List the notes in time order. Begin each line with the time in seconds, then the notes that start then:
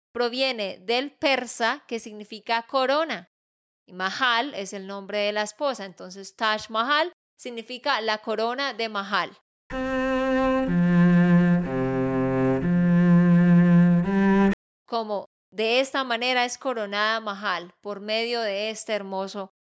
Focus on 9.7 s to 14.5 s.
9.71 C4
10.67 F3
11.64 C3
12.62 F3
14.03 G3